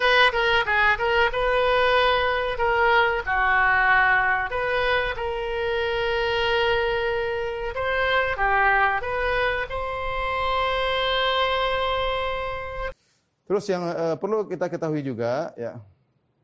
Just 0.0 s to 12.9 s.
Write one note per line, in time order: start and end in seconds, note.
0.00 0.32 B4
0.32 0.65 A#4
0.65 0.98 G#4
0.98 1.30 A#4
1.32 2.58 B4
2.58 3.22 A#4
3.26 4.50 F#4
4.50 5.14 B4
5.16 7.74 A#4
7.74 8.37 C5
8.37 9.01 G4
9.01 9.66 B4
9.69 12.92 C5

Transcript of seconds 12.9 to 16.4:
Terus yang uh, perlu kita ketahui juga ya